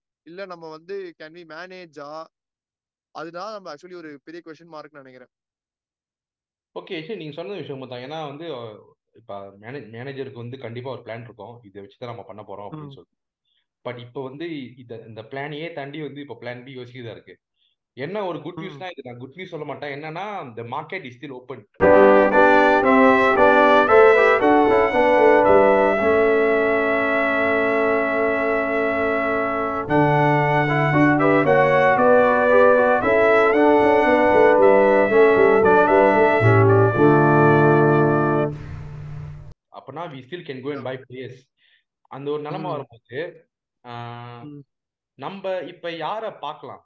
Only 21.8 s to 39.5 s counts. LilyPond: <<
  \new Staff \with { instrumentName = "trumpet" } { \time 4/4 \tempo 4 = 115 g'4 d''4 e''4 d''4 | e''4 fis''2 e''4~ | e''1~ | e''2.~ e''8 fis''8~ |
fis''2 e''8 fis''4 d''8~ | d''4. e''4 fis''4.~ | fis''8 e''2 d''8 e''4~ | e''8 d''2.~ d''8 | }
  \new Staff \with { instrumentName = "horn" } { \time 4/4 d'4 g'2. | c''8 b'8 a'4 b'2 | a'1~ | a'1~ |
a'2 b'8 cis''4 b'8~ | b'4. a'2 b'8~ | b'4. a'4. b'8 a'8 | g'4 f'2. | }
  \new Staff \with { instrumentName = "trombone" } { \time 4/4 b4 d'4 c'4 d'4 | a'8 g'8 fis'8 e'8 d'2 | cis'1~ | cis'2.~ cis'8 d'8~ |
d'4 e'8 fis'8 g'8 fis'4.~ | fis'8 g'8 fis'8 e'4 d'4.~ | d'4. cis'4 d'4. | cis'4 a2. | }
  \new Staff \with { instrumentName = "tuba" } { \time 4/4 g4 b4 c'4 b4 | a4 d'8 cis'8 b8 a8 g4 | a1~ | a2.~ a8 d8~ |
d4. d'4 ais4 b8~ | b4. cis'4 d'8 cis'8 b8 | a8 g4 a8 g8 fis8 g8 a8 | a,4 d2. | }
>>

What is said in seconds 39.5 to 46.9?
அப்பனா we still can go and buy players அந்த ஒரு நிலைமை. வரும்போது. நம்ம இப்ப யாரை பார்க்கலாம்?